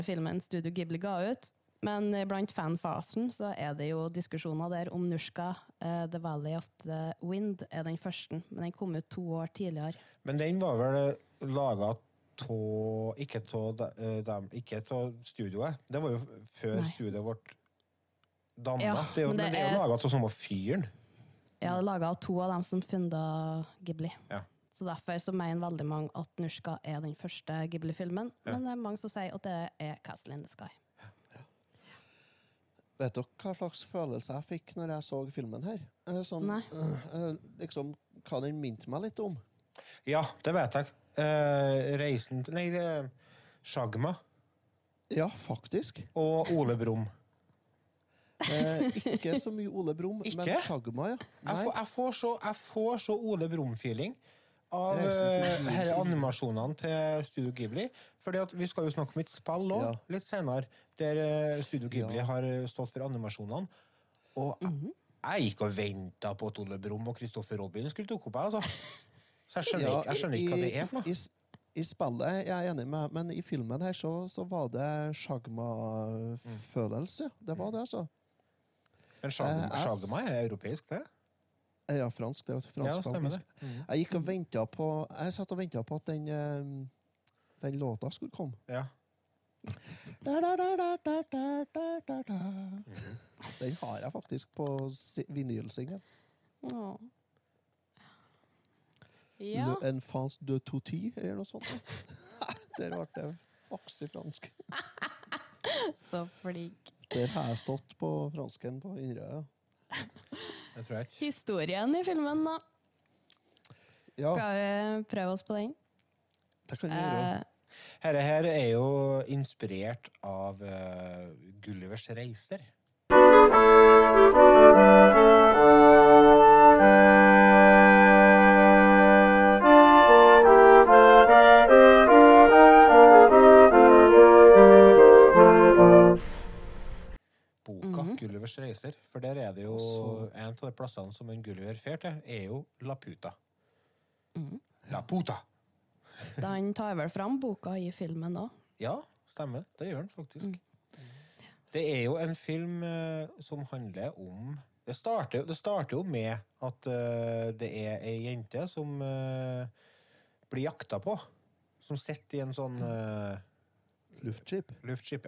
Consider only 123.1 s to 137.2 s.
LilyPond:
<<
  \new Staff \with { instrumentName = "flute" } { \time 4/4 \tempo 4 = 147 b'4 cis''2 d''4 | e''2 fis''2 | a''4 g''2.~ | g''1 |
a''2 g''4 f''4~ | f''4 dis''4 f''4 g''4 | f''4 dis''4 f''8 dis''8 d''4~ | d''4 c''2 d''4 | }
  \new Staff \with { instrumentName = "clarinet" } { \time 4/4 fis'8 gis'8 a'4. g'8 fis'4 | b'4 a'2.~ | a'4 b'2.~ | b'1 |
d''2 g'4 c''4 | d''4 c''4 ais'2~ | ais'8 gis'8 g'4 f'2 | g'2 f'2 | }
  \new Staff \with { instrumentName = "trombone" } { \time 4/4 d'4 e'2 d'4~ | d'4 cis'4 d'2~ | d'1~ | d'1 |
f'2 e'4 f'4 | ais'4 g'4 f'4 dis'4 | d'4 dis'4 c'4 ais4~ | ais2 a4 f4 | }
  \new Staff \with { instrumentName = "bassoon" } { \time 4/4 b4 a2 b8 a8 | g4 a4 d2~ | d4 g2.~ | g1 |
d'4 ais2 a4 | ais4 c'4 d'4 dis'4 | ais4 c'4 a4 ais4 | g4 dis4 f4 ais,4 | }
>>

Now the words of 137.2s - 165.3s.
Boka Mhm. Gullivers reiser. For der er det jo Også- En av de plassene som en Gulliver drar til, er jo Laputa. Mm. Laputa! han tar vel fram boka i filmen òg. Ja, stemmer. Det gjør den faktisk. Mm. Det er jo en film eh, som handler om Det starter, det starter jo med at eh, det er ei jente som eh, blir jakta på. Som sitter i en sånn Luftskip. Luftskip,